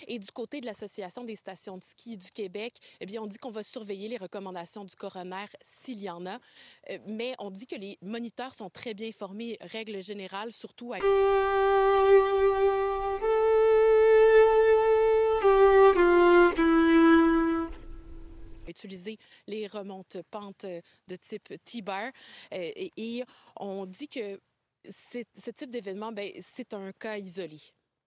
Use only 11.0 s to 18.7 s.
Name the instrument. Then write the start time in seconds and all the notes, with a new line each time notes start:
violin
11.00 G4
13.20 A4
15.41 G4
15.95 F4
16.57 E4